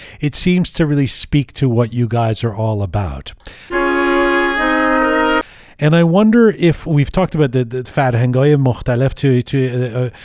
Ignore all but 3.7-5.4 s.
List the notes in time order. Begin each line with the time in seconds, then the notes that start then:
3.70 C#4 F4 G#4 C#5
4.56 C4 D#4 D#5
5.00 A#4